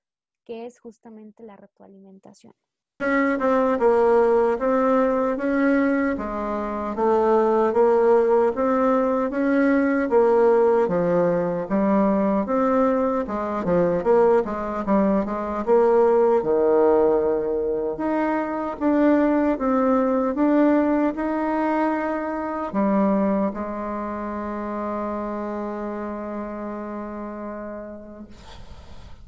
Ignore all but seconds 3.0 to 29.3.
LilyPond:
\new Staff \with { instrumentName = "bassoon" } { \time 4/4 \tempo 4 = 76 cis'8 c'8 ais4 c'4 cis'4 | gis4 a4 ais4 c'4 | cis'4 ais4 f4 g4 | c'4 gis8 f8 ais8 gis8 g8 gis8 |
ais4 dis2 dis'4 | d'4 c'4 d'4 dis'4~ | dis'4 g4 gis2~ | gis1 | }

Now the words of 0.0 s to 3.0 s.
que es justamente la retroalimentación.